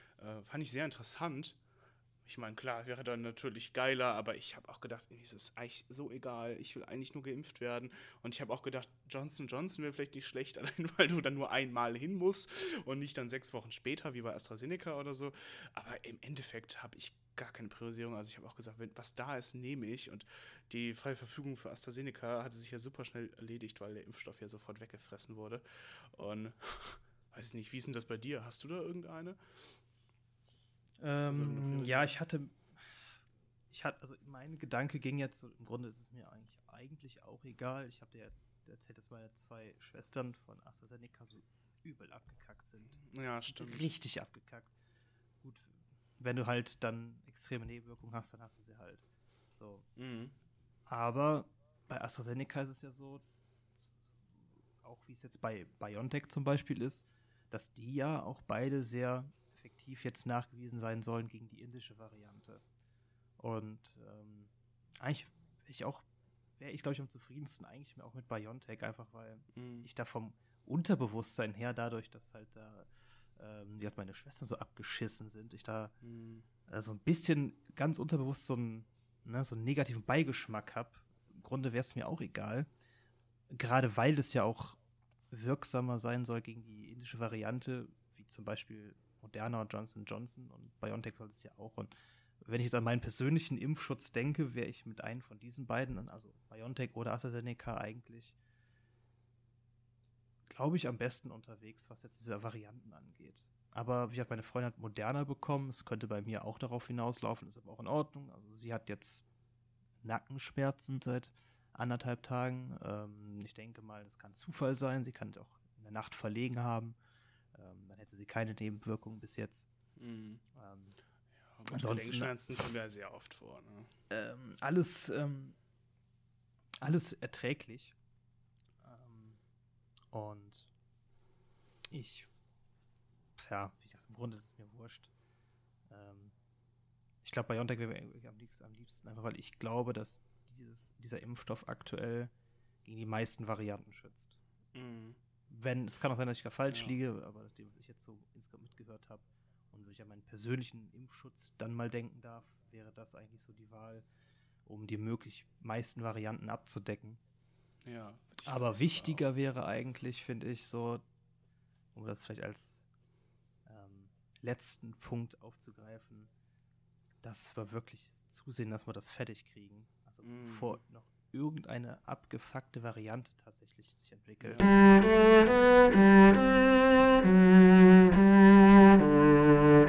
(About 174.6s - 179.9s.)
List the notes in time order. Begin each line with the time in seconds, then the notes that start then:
174.60 G3
175.02 A3
175.46 B3
175.94 G3
176.34 C4
177.23 F#3
178.15 G3
178.99 D3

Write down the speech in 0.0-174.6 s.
Äh, fand ich sehr interessant. Ich meine, klar, wäre dann natürlich geiler, aber ich habe auch gedacht, mir ist es eigentlich so egal. Ich will eigentlich nur geimpft werden. Und ich habe auch gedacht, Johnson Johnson wäre vielleicht nicht schlecht, allein weil du dann nur einmal hin musst und nicht dann sechs Wochen später, wie bei AstraZeneca oder so. Aber im Endeffekt habe ich gar keine Priorisierung. Also ich habe auch gesagt, wenn was da ist, nehme ich. Und die freie Verfügung für AstraZeneca hatte sich ja super schnell erledigt, weil der Impfstoff ja sofort weggefressen wurde. Und weiß ich nicht, wie ist denn das bei dir? Hast du da irgendeine? Ähm, also, ja, ich hatte, ich hatte, also mein Gedanke ging jetzt, im Grunde ist es mir eigentlich, eigentlich auch egal. Ich habe dir erzählt, dass meine zwei Schwestern von AstraZeneca so übel abgekackt sind. Ja, stimmt. Richtig abgekackt. Gut, wenn du halt dann extreme Nebenwirkungen hast, dann hast du sie halt. So. Mhm. Aber bei AstraZeneca ist es ja so, auch wie es jetzt bei BioNTech zum Beispiel ist, dass die ja auch beide sehr effektiv jetzt nachgewiesen sein sollen gegen die indische Variante. Und ähm, eigentlich wäre ich auch, wäre ich glaube ich am zufriedensten eigentlich auch mit BioNTech, einfach weil mhm. ich da vom Unterbewusstsein her, dadurch, dass halt da ähm, die meine Schwestern so abgeschissen sind, ich da mhm. äh, so ein bisschen ganz unterbewusst so, ein, ne, so einen negativen Beigeschmack habe. Im Grunde wäre es mir auch egal. Gerade weil es ja auch wirksamer sein soll gegen die indische Variante, wie zum Beispiel Moderna Johnson Johnson und BioNTech soll es ja auch. Und wenn ich jetzt an meinen persönlichen Impfschutz denke, wäre ich mit einem von diesen beiden, also BioNTech oder AstraZeneca, eigentlich, glaube ich, am besten unterwegs, was jetzt diese Varianten angeht. Aber wie hat meine Freundin hat Moderna bekommen, es könnte bei mir auch darauf hinauslaufen, ist aber auch in Ordnung. Also sie hat jetzt Nackenschmerzen seit anderthalb Tagen. Ähm, ich denke mal, das kann Zufall sein. Sie kann auch in der Nacht verlegen haben. Ähm, dann hätte sie keine Nebenwirkungen bis jetzt. Mhm. Ähm, ja, ansonsten Gelenkschmerzen kommen ja sehr oft vor. Ne? Ähm, alles, ähm, alles erträglich. Ähm, und ich, ja, im Grunde ist es mir wurscht. Ähm, ich glaube, bei Biontech wäre am liebsten, am liebsten, einfach weil ich glaube, dass dieses, dieser Impfstoff aktuell gegen die meisten Varianten schützt. Mhm. Wenn, es kann auch sein, dass ich da falsch ja. liege, aber nach dem, was ich jetzt so insgesamt mitgehört habe und wenn ich an meinen persönlichen Impfschutz dann mal denken darf, wäre das eigentlich so die Wahl, um die möglich meisten Varianten abzudecken. Ja. Aber wichtiger wäre eigentlich, finde ich, so, um das vielleicht als ähm, letzten Punkt aufzugreifen, dass wir wirklich zusehen, dass wir das fertig kriegen. Also mm. bevor noch irgendeine abgefuckte Variante tatsächlich sich entwickelt.